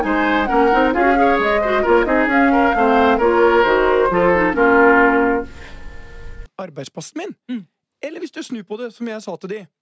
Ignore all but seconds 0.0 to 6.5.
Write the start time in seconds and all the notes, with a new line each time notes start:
0.00 G#3 D#4 C5 G#5
0.44 A#3 C#4 A#4 F#5
0.71 C4 D#4
0.93 C#4 F4 G#4 F5
1.01 F#4
1.15 G#4 C#5
1.39 G#3 D#5
1.61 F#4 C5
1.82 A#3 F4 A#4 C#5
2.04 C4 D#4 G#4 D#5
2.26 C#4 F5
2.52 A#4
2.74 A3 C4 C5
3.17 A#3 F4 A#4 C#5
3.63 D#3 F#4 C5
4.10 F3 F4 A4
4.34 D#4
4.52 A#3 C#4 F4 A#4